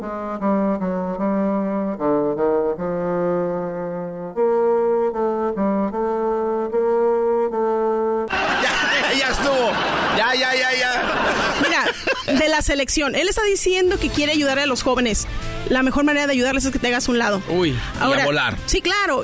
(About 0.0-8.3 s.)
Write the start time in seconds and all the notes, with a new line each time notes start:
0.00 G#3
0.39 G3
0.79 F#3
1.18 G3
1.98 D3
2.35 D#3
2.77 F3
4.35 A#3
5.12 A3
5.56 G3
5.91 A3
6.71 A#3
7.50 A3